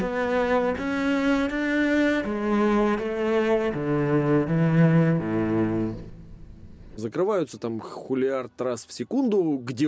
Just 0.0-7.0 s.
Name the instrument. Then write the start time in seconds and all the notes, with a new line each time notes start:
cello
0.00 B3
0.77 C#4
1.49 D4
2.24 G#3
2.98 A3
3.74 D3
4.47 E3
5.19 A2